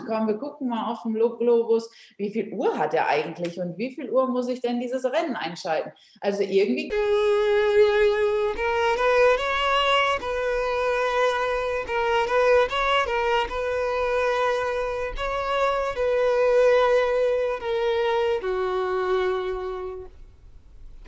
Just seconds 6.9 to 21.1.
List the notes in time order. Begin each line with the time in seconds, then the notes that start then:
6.90 G#4
8.56 A#4
8.97 B4
9.37 C#5
10.20 B4
11.87 A#4
12.27 B4
12.69 C#5
13.06 A#4
13.49 B4
15.16 C#5
15.95 B4
17.60 A#4
18.41 F#4